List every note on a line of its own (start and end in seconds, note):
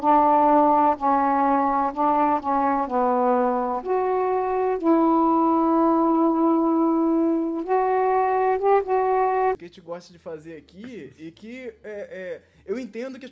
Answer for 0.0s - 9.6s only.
0.00 0.95 D4
0.97 1.92 C#4
1.93 2.39 D4
2.39 2.87 C#4
2.87 3.82 B3
3.83 4.77 F#4
4.77 7.63 E4
7.63 8.58 F#4
8.58 8.82 G4
8.83 9.54 F#4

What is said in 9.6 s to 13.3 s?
que a gente gosta de fazer aqui e que é, é, eu entendo que as